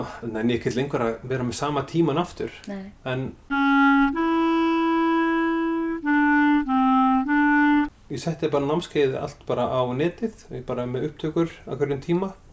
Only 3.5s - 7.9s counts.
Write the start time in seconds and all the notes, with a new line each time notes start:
3.50 C#4
4.12 E4
6.02 D4
6.64 C4
7.24 D4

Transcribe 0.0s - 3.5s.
neina ég ekki lengur að vera með sama tíman aftur nei, en